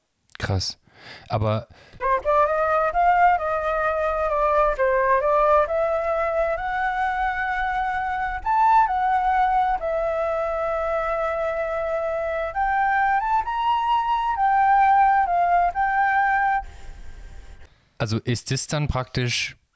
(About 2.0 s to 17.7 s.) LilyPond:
\new Staff \with { instrumentName = "flute" } { \time 4/4 \tempo 4 = 131 c''8 d''8 dis''4 f''4 dis''4~ | dis''4 d''4 c''4 d''4 | e''2 fis''2~ | fis''2 a''4 fis''4~ |
fis''4 e''2.~ | e''2. g''4~ | g''8 a''8 ais''2 g''4~ | g''4 f''4 g''2 | }